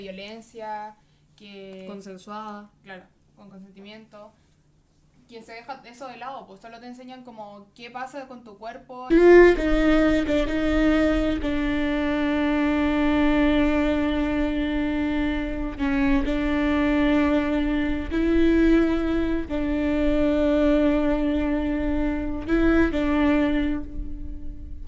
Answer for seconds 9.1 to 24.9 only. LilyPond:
\new Staff \with { instrumentName = "viola" } { \time 4/4 \tempo 4 = 130 f'4 dis'4. d'8 dis'4~ | dis'4 d'2.~ | d'1~ | d'2~ d'8 cis'4 d'8~ |
d'2.~ d'8 e'8~ | e'2~ e'8 d'4.~ | d'1~ | d'4 e'4 d'2 | }